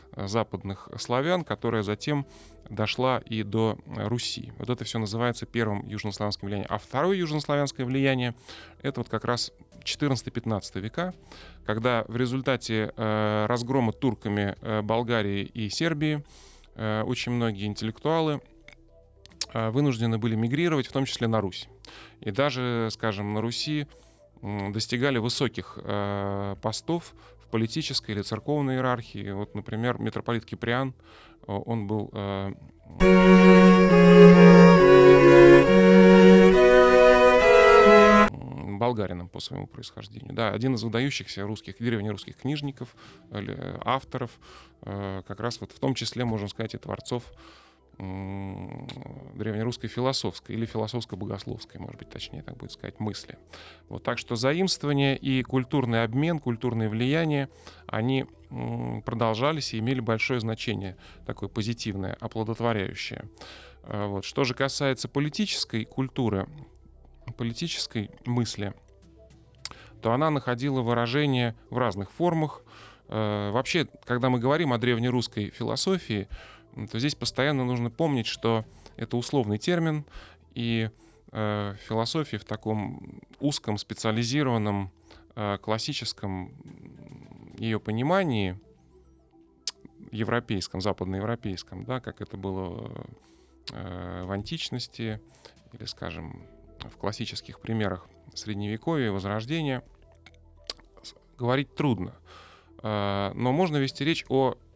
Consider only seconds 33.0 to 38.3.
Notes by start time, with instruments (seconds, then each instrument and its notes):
33.00 cello F#3, viola F#4, violin A#4 C#5
33.89 cello F3, violin G#4, viola G#4
34.33 violin A#4
34.75 cello C#3, viola F#4, violin B4
35.20 viola F4
35.62 cello F#3, viola F#4, violin A#4
36.51 cello B3, violin B4 D#5
37.40 cello A#3, viola G#4, violin E5
37.84 cello G#3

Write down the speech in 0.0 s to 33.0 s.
западных славян, которая затем дошла и до Руси. Вот это все называется первым южнославянским влиянием. А второе южнославянское влияние— это вот как раз 14-15 века, когда в результате э, разгрома турками э, Болгарии и Сербии э, очень многие интеллектуалы э, вынуждены были мигрировать, в том числе на Русь. И даже, скажем, на Руси достигали высоких э, постов в политической или церковной иерархии. Вот, например, митрополит Киприан, он был э,